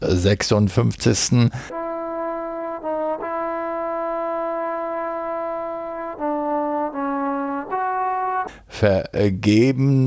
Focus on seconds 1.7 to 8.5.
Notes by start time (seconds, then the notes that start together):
1.70 E4
2.81 D#4
3.20 E4
6.18 D4
6.92 C#4
7.70 F#4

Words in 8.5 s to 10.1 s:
vergeben